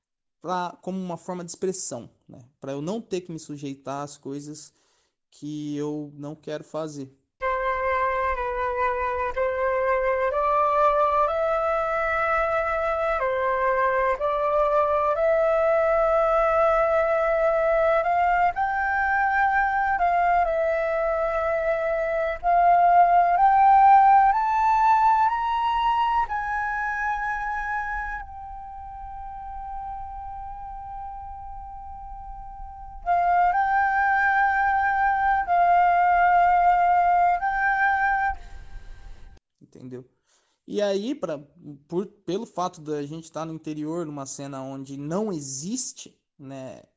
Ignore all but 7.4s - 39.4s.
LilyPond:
\new Staff \with { instrumentName = "flute" } { \time 4/4 \tempo 4 = 62 c''4 b'4 c''4 d''4 | e''2 c''4 d''4 | e''2. f''8 g''8~ | g''4 f''8 e''2 f''8~ |
f''8 g''4 a''4 ais''4 gis''8~ | gis''4. g''2~ g''8~ | g''2~ g''8 f''8 g''4~ | g''4 f''2 g''4 | }